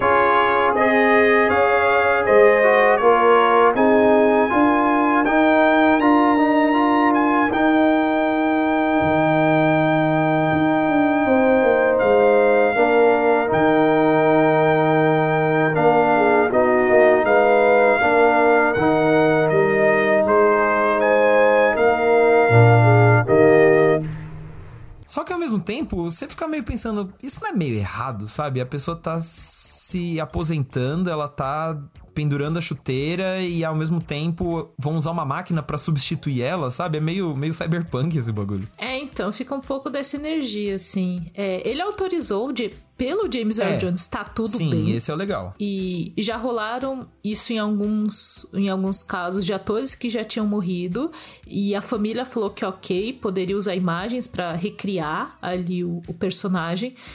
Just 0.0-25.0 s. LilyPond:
<<
  \new Staff \with { instrumentName = "trumpet" } { \time 4/4 \tempo 4 = 80 cis''4 dis''4 f''4 dis''4 | cis''4 gis''2 g''4 | ais''4. gis''8 g''2~ | g''1 |
f''2 g''2~ | g''4 f''4 dis''4 f''4~ | f''4 fis''4 dis''4 c''4 | gis''4 f''2 dis''4 | }
  \new Staff \with { instrumentName = "horn" } { \time 4/4 gis'2 cis''4 c''4 | ais'4 gis'4 ais'2~ | ais'1~ | ais'2. c''4~ |
c''4 ais'2.~ | ais'4. gis'8 fis'4 b'4 | ais'2. gis'4 | c''4 ais'4. gis'8 g'4 | }
  \new Staff \with { instrumentName = "trombone" } { \time 4/4 f'4 gis'2~ gis'8 fis'8 | f'4 dis'4 f'4 dis'4 | f'8 dis'8 f'4 dis'2~ | dis'1~ |
dis'4 d'4 dis'2~ | dis'4 d'4 dis'2 | d'4 dis'2.~ | dis'2 d'4 ais4 | }
  \new Staff \with { instrumentName = "tuba" } { \time 4/4 cis'4 c'4 cis'4 gis4 | ais4 c'4 d'4 dis'4 | d'2 dis'2 | dis2 dis'8 d'8 c'8 ais8 |
gis4 ais4 dis2~ | dis4 ais4 b8 ais8 gis4 | ais4 dis4 g4 gis4~ | gis4 ais4 ais,4 dis4 | }
>>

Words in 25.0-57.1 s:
Só que ao mesmo tempo, você fica meio pensando, isso não é meio errado, sabe? A pessoa tá se aposentando, ela tá pendurando a chuteira e ao mesmo tempo vão usar uma máquina pra substituir ela, sabe? É meio, meio cyberpunk esse bagulho. É, então, fica um pouco dessa energia, assim. É, ele autorizou, de, pelo James Earl É. Jones, tá tudo Sim, bem. esse é o legal. E já rolaram isso em alguns, em alguns casos de atores que já tinham morrido. E a família falou que ok, poderia usar imagens pra recriar ali o, o personagem.